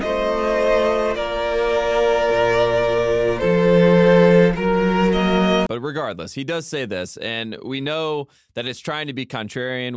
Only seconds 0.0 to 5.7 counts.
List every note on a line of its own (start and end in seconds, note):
0.00 1.15 A3
0.00 5.11 F4
0.00 1.16 C5
0.00 1.13 D#5
1.15 2.29 A#3
1.15 3.40 A#4
1.15 3.38 D5
2.29 3.42 A#2
3.38 4.55 F3
3.38 4.53 A4
3.38 4.51 C5
4.55 5.67 F#3
4.55 5.12 A#4
4.55 5.67 A#4
5.12 5.67 A#3
5.12 5.67 D#5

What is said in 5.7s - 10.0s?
But regardless, he does say this, and we know that it's trying to be contrarian.